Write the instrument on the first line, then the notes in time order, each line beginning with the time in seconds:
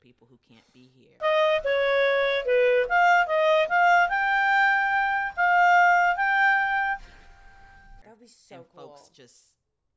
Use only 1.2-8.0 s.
clarinet
1.20 D#5
1.64 C#5
2.45 B4
2.89 F5
3.26 D#5
3.68 F5
4.09 G5
5.36 F5
6.16 G5